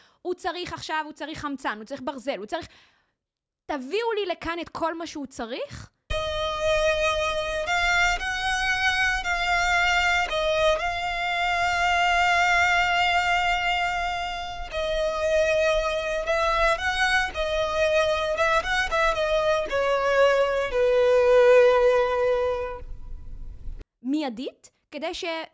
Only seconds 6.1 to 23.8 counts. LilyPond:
\new Staff \with { instrumentName = "violin" } { \time 4/4 \tempo 4 = 115 dis''2. f''4 | fis''2 f''2 | dis''4 f''2.~ | f''1~ |
f''8 dis''2. e''8~ | e''8 fis''4 dis''2 e''8 | fis''8 e''8 dis''4 cis''2 | b'1 | }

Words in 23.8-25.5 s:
מיידית, כדי.